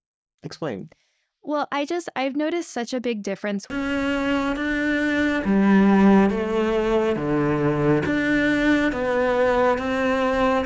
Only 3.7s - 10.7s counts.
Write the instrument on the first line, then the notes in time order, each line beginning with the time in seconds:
cello
3.70 C#4
4.56 D4
5.44 G3
6.30 A3
7.15 D3
8.06 D4
8.92 B3
9.78 C4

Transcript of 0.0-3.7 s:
Explain. Well, I just I've noticed such a big difference